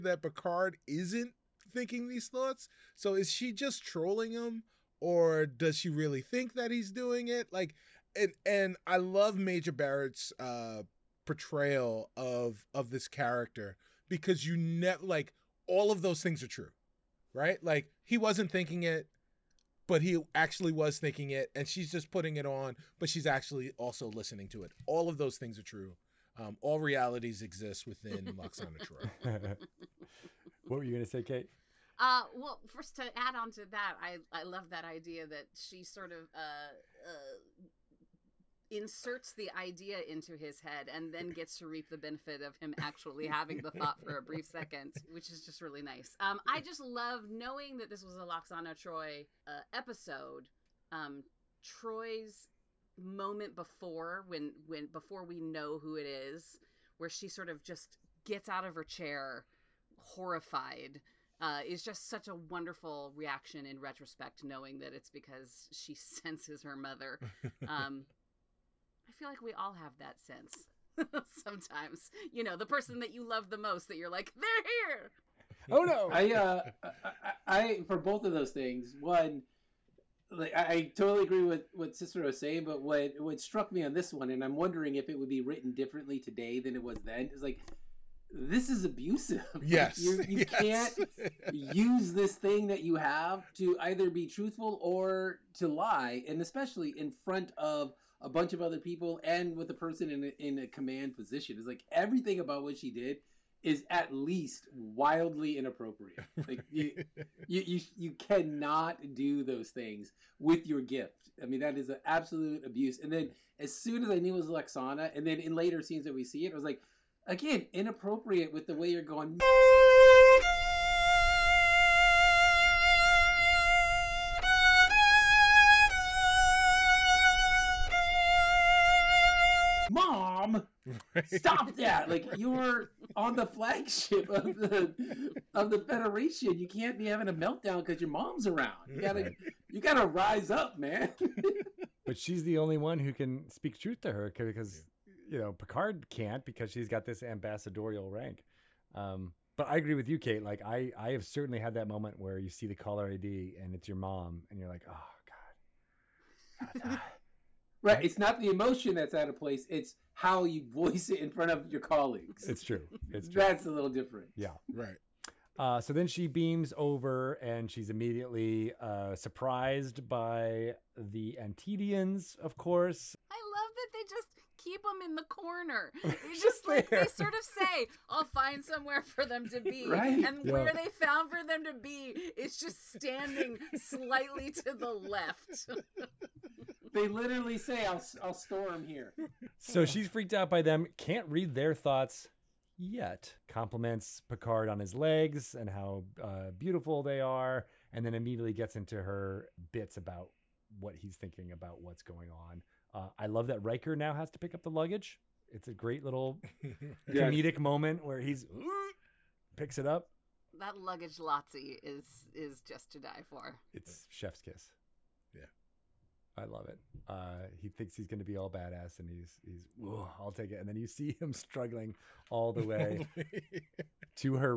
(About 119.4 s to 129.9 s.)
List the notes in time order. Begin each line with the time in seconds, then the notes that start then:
119.40 C5
120.41 F5
124.42 F#5
124.89 G#5
125.90 F#5
127.90 F5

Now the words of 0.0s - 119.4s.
that Picard isn't thinking these thoughts. So is she just trolling him, or does she really think that he's doing it? Like, and and I love Majel Barrett's uh, portrayal of of this character because you never like all of those things are true, right? Like he wasn't thinking it but he actually was thinking it and she's just putting it on but she's actually also listening to it all of those things are true um, all realities exist within Lwaxana Troi. what were you going to say, Kate? Uh, well, first to add on to that, I I love that idea that she sort of uh, uh, inserts the idea into his head and then gets to reap the benefit of him actually having the thought for a brief second, which is just really nice. Um, I just love knowing that this was a Lwaxana Troi uh, episode. Um, Troi's moment before when when before we know who it is where she sort of just gets out of her chair horrified uh, is just such a wonderful reaction in retrospect knowing that it's because she senses her mother um, i feel like we all have that sense sometimes you know the person that you love the most that you're like they're here oh no I, uh, I, I for both of those things one like I, I totally agree with what Cicero was saying, but what what struck me on this one, and I'm wondering if it would be written differently today than it was then, is like this is abusive. Yes, you, you yes. can't use this thing that you have to either be truthful or to lie, and especially in front of a bunch of other people and with a person in a, in a command position. It's like everything about what she did is at least wildly inappropriate. Like you, you, you, you cannot do those things with your gift. I mean, that is an absolute abuse. And then as soon as I knew it was Lwaxana, and then in later scenes that we see it, I was like, again, inappropriate with the way you're going,